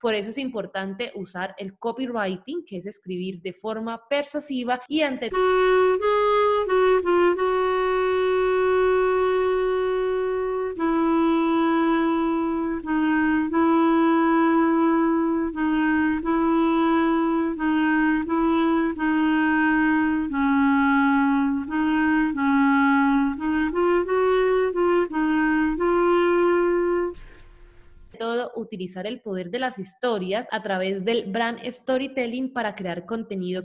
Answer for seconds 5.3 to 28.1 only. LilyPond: \new Staff \with { instrumentName = "clarinet" } { \time 4/4 \tempo 4 = 88 fis'4 gis'4 fis'8 f'8 fis'4~ | fis'1 | e'2. dis'4 | e'2. dis'4 |
e'2 dis'4 e'4 | dis'2 cis'2 | dis'4 cis'4. dis'8 f'8 fis'8~ | fis'8 f'8 dis'4 f'2 | }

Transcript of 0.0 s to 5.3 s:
Por eso es importante usar el copywriting, que es escribir de forma persuasiva y ante